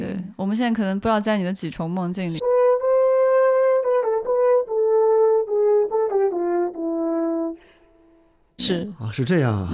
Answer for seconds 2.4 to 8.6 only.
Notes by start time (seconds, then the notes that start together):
2.40 B4
2.80 C5
3.83 B4
4.03 A4
4.25 B4
4.67 A4
5.47 G#4
5.90 A4
6.10 G4
6.31 F4
6.73 E4